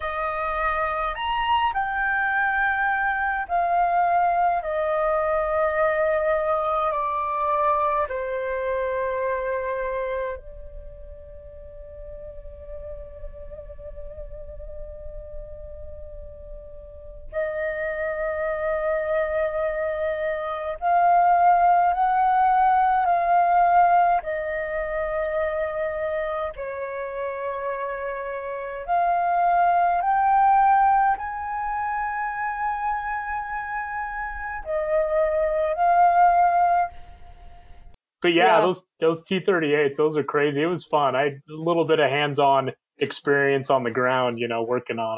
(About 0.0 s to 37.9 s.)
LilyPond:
\new Staff \with { instrumentName = "flute" } { \time 4/4 \tempo 4 = 52 dis''4 ais''8 g''4. f''4 | dis''2 d''4 c''4~ | c''4 d''2.~ | d''2. dis''4~ |
dis''2 f''4 fis''4 | f''4 dis''2 cis''4~ | cis''4 f''4 g''4 gis''4~ | gis''2 dis''4 f''4 | }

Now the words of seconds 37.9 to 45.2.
but yeah, Yeah. those those T38s, those are crazy. It was fun. I had a little bit of hands-on experience on the ground, you know, working on